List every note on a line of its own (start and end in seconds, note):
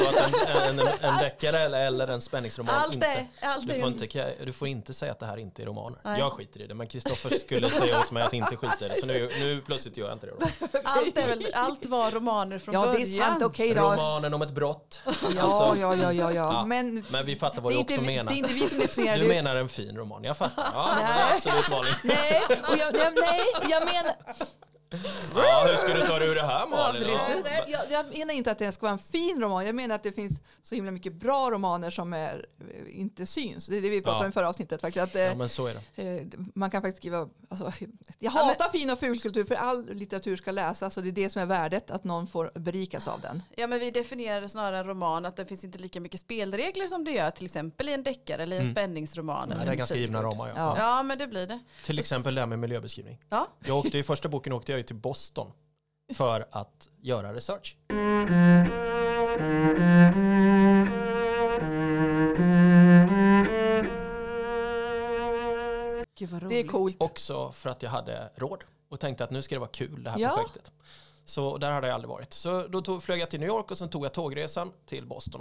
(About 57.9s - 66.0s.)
57.90 58.27 G#3
58.28 58.65 F3
58.67 59.39 A#3
59.39 59.76 D#3
59.77 60.12 F3
60.12 60.86 G3
60.87 61.60 A#3
61.60 62.34 D#3
62.37 63.08 F3
63.08 63.45 G3
63.47 63.84 A3
63.85 66.04 A#3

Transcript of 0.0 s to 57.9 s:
påstå att en, en, en deckare eller, eller en spänningsroman Allt inte... är, allt Du får, en- inte, du får inte säga att det här inte är romaner. Nej. Jag skiter i det, men Kristoffer skulle säga åt mig att inte skita i det. Så nu, nu plötsligt gör jag inte det. Då. allt, är väl, allt var romaner från Ja, början. det är sant, okej då. Romanen om ett brott. Ja, Alltså, ja, ja, ja, ja. Ja, Men, Men vi fattar vad du också vi- menar. det är inte vi som definierar Du menar en fin roman, jag fattar. Ja, Nej. absolut Malin. Nej, och jag, jag, nej, jag menar, Ja, hur ska du ta dig ur det här Malin? Ja, Ja, nej, jag, jag menar inte att det ska vara en fin roman. Jag menar att det finns så himla mycket bra romaner som är, eh, inte syns. Det är det vi pratade Ja. om i förra avsnittet. Faktiskt, att, eh, ja, men så är det. eh, man kan faktiskt skriva... Alltså, jag hatar fin och fulkultur för all litteratur ska läsas och det är det som är värdet, att någon får berikas av den. Ja men vi definierade snarare en roman att det finns inte lika mycket spelregler som det gör till exempel i en deckare eller i en Mm. spänningsroman. Nej, det är en ganska givna ramar. Ja. Ja. Ja men det blir det. Till exempel det här med miljöbeskrivning. Ja. Jag åkte i första boken åkte jag ju till Boston för att göra research.